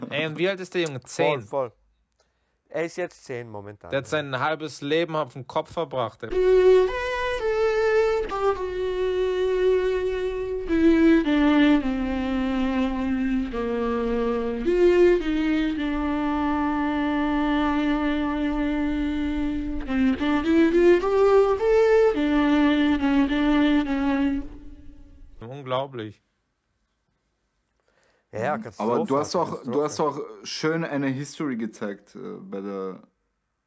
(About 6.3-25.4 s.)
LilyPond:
\new Staff \with { instrumentName = "viola" } { \time 4/4 \tempo 4 = 106 fis'4 b'4 a'4. g'8 | fis'2.~ fis'8. e'16~ | e'8. d'4 c'2~ c'16~ | c'8. ais2 f'4 dis'16~ |
dis'8. d'2.~ d'16~ | d'1 | c'8 d'8 e'8 f'8 g'4 a'4 | d'4. cis'8 d'4 cis'4 | }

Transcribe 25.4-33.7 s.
unglaublich. ja, ja, Katastrophe, Aber du hast auch, du hast auch schön eine History gezeigt äh, bei der